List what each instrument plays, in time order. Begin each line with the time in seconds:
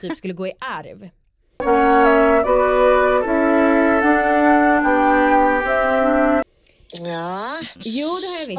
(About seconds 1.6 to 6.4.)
1.60 bassoon A#3, clarinet C#4, oboe C#5, flute F#5
2.04 flute E5
2.43 bassoon B3, clarinet F#4, oboe B4, flute D5
3.20 bassoon C#4, clarinet E4, oboe A4
3.26 flute E5
4.01 clarinet D4, bassoon D4, flute F#5
4.83 bassoon B3, oboe G4, flute G5
5.62 clarinet C4, bassoon C4, flute E5
6.01 clarinet D4